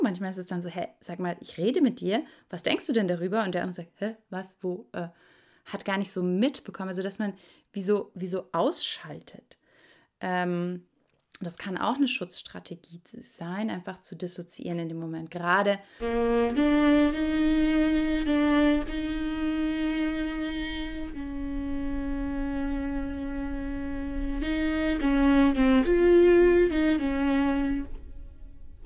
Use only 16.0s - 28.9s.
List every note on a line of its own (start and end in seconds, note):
16.00 16.56 A#3
16.56 17.12 D4
17.12 18.25 D#4
18.25 18.83 D4
18.88 21.13 D#4
21.13 24.42 C#4
24.42 24.99 D#4
25.01 25.55 C#4
25.55 25.83 C4
25.85 26.70 F4
26.70 26.98 D#4
26.98 27.84 C#4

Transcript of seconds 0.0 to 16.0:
Manchmal ist es dann so, hä, sag mal, ich rede mit dir, was denkst du denn darüber? Und der andere sagt, hä, was, wo, äh, hat gar nicht so mitbekommen. Also dass man wie so, wie so ausschaltet. Ähm, das kann auch eine Schutzstrategie sein, einfach zu dissoziieren in dem Moment, gerade